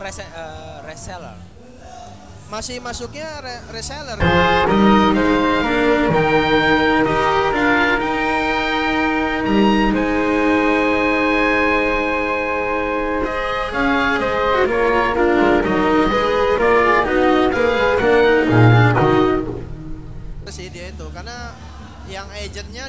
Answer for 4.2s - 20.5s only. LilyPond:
<<
  \new Staff \with { instrumentName = "oboe" } { \time 4/4 \tempo 4 = 126 c''4 dis''4 f''2 | g''2 dis''4 f''4 | g''2. ais''4 | gis''1~ |
gis''2. dis''4 | f''4 dis''4 cis''4 ais'4 | dis''2 d''4 dis''4 | f''4 fis''4 f''4 dis''4 | }
  \new Staff \with { instrumentName = "flute" } { \time 4/4 gis'4 ais'4 c''4 ais'4~ | ais'1~ | ais'1 | c''1~ |
c''1 | cis''4 c''4 ais'4 f'4 | ais'4 b'4 ais'8 gis'8 fis'4 | b'4 ais'4 gis'4 fis'4 | }
  \new Staff \with { instrumentName = "cello" } { \time 4/4 f'4 dis'2 d'4 | dis'2 g'4 f'4 | dis'1~ | dis'1~ |
dis'2. gis'4~ | gis'4.~ gis'16 fis'16 f'4 d'4 | dis'4 gis'4 f'4 dis'4 | gis'4 d'8 dis'4 d'8 dis'4 | }
  \new Staff \with { instrumentName = "double bass" } { \time 4/4 f4 g4 gis4 ais4 | dis2 dis'4 d'4 | dis'2. g4 | gis1~ |
gis1 | cis'4 gis4 ais4. gis8 | fis4 gis4 ais4 b4 | ais8 gis8 ais4 ais,4 dis4 | }
>>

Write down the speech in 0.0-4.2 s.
rese- eh, reseller. masih masuknya re- reseller